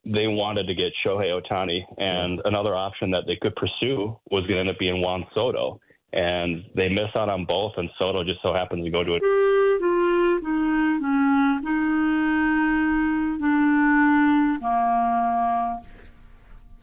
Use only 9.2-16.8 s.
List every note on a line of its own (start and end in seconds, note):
9.20 9.79 G4
9.79 10.39 F4
10.41 10.99 D#4
10.99 11.59 C#4
11.62 13.39 D#4
13.39 14.59 D4
14.59 15.79 A#3